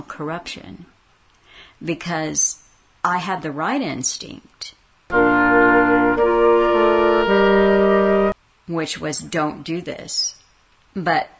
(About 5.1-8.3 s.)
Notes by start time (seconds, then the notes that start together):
5.10 A#2 D4 F4 A#4
6.15 A#3 A#4 D5
6.22 F4
6.72 A3
7.25 G3 G4 D#5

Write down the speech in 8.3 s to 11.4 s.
which was don't do this but